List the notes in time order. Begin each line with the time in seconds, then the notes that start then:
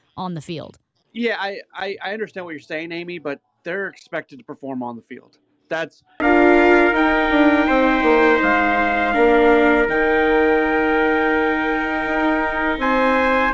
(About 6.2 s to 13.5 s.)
6.20 D4 F4 A#4 F5
6.92 D#4 G5
7.30 D4
7.66 C4 C5
8.02 A#3
8.42 G#3 F5
9.13 A#3 D4 A#4
9.87 D#3 D#4 G5
12.05 D#4
12.77 C4 C5 G#5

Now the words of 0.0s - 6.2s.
on the field. Yeah, I, I, I understand what you're saying, Amy, but they're expected to perform on the field. That's